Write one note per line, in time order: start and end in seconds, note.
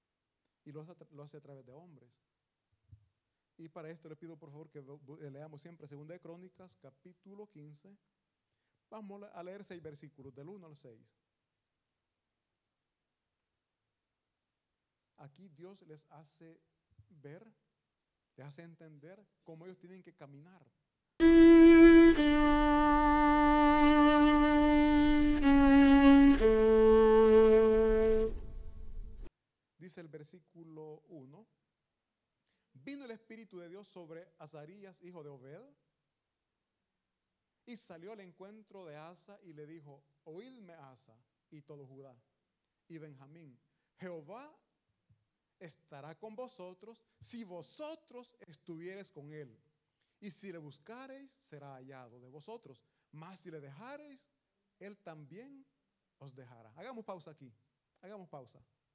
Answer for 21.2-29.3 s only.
21.20 22.14 E4
22.16 25.41 D4
25.41 26.35 C#4
26.39 28.27 A3